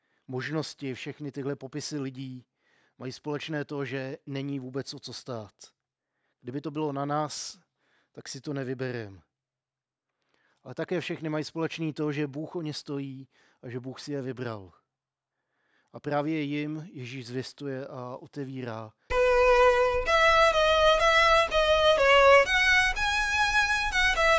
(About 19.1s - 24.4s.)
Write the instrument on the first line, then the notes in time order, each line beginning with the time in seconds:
violin
19.10 B4
20.06 E5
20.52 D#5
20.99 E5
21.51 D#5
21.97 C#5
22.45 F#5
22.95 G#5
23.91 F#5
24.16 E5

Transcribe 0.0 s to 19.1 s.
možnosti, všechny tyhle popisy lidí mají společné to, že není vůbec o co stát. Kdyby to bylo na nás, tak si to nevyberem. Ale také všechny mají společný to, že Bůh o ně stojí a že Bůh si je vybral. A právě jim Ježíš zvěstuje a otevírá